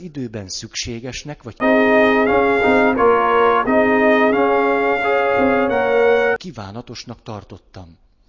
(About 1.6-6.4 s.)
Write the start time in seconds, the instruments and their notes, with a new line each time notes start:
1.60 tuba C4, trombone D#4, horn G#4, trumpet D#5
2.26 trombone C#4, tuba C#4, trumpet F5
2.61 tuba C4, trombone D#4
2.95 tuba A#3, trombone F4, horn A#4, trumpet C#5
3.64 tuba C4, trombone D#4, horn G#4, trumpet D#5
4.31 trombone C#4, tuba C#4, trumpet F5
5.01 trombone G#4, horn C#5
5.38 tuba C4
5.68 tuba A#3, trombone A#4, trumpet F#5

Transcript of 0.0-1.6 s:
időben szükségesnek vagy